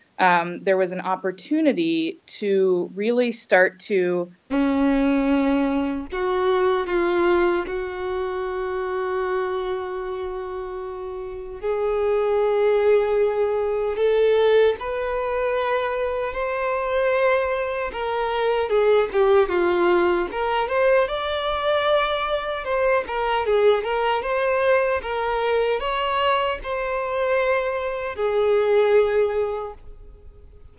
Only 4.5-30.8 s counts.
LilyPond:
\new Staff \with { instrumentName = "violin" } { \time 4/4 \tempo 4 = 76 cis'2 fis'4 f'4 | fis'1~ | fis'4 gis'2. | a'4 b'2 c''4~ |
c''4 ais'4 gis'8 g'8 f'4 | ais'8 c''8 d''2 c''8 ais'8 | gis'8 ais'8 c''4 ais'4 cis''4 | c''2 gis'2 | }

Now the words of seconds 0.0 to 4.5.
um, there was an opportunity to really start to